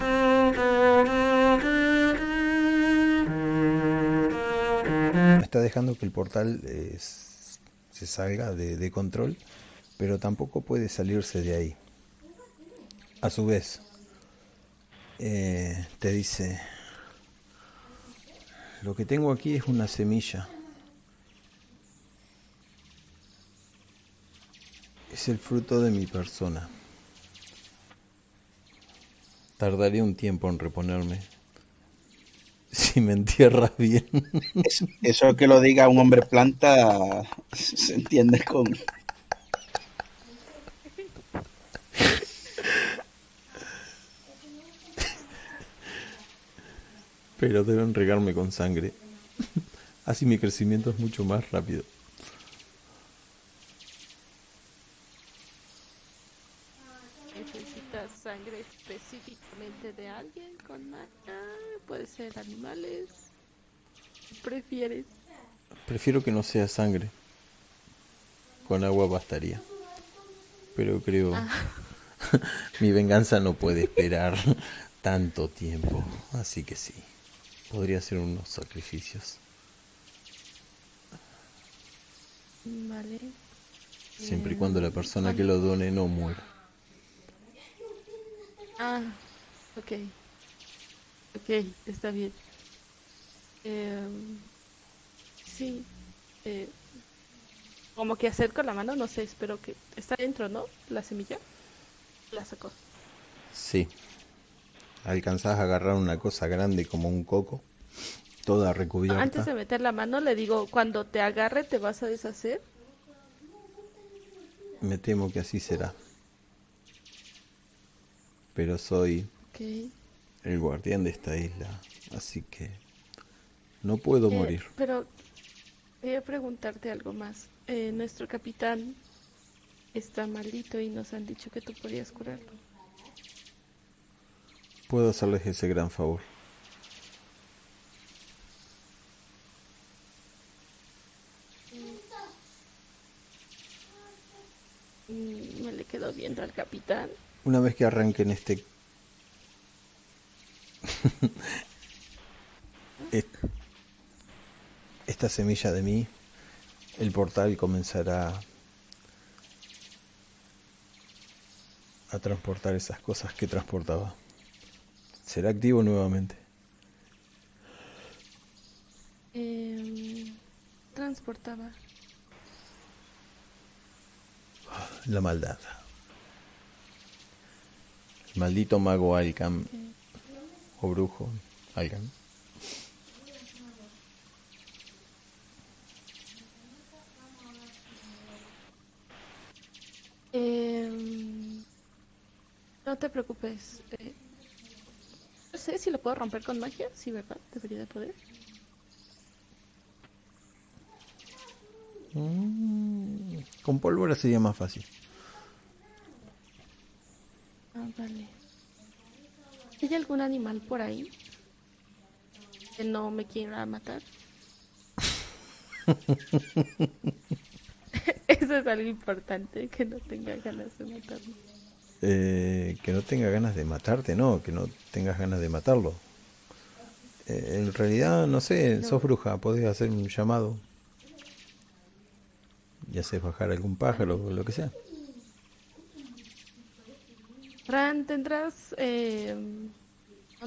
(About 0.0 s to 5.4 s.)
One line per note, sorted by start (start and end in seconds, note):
0.00 0.54 C4
0.56 1.06 B3
1.06 1.60 C4
1.62 2.16 D4
2.17 3.26 D#4
3.26 4.30 D#3
4.30 4.84 A#3
4.87 5.13 D#3
5.13 5.40 F3